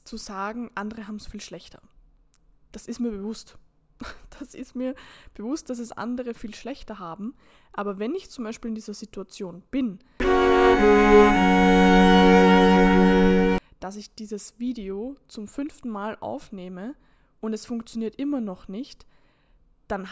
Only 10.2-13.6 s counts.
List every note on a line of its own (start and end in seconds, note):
10.20 10.77 A#3
10.20 13.58 C#4
10.20 10.79 F#4
10.20 13.58 F#5
10.77 11.34 G#3
10.77 11.34 G#4
11.34 13.58 F#3
11.34 13.58 A#4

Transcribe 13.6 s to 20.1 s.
dass ich dieses Video zum fünften Mal aufnehme und es funktioniert immer noch nicht, dann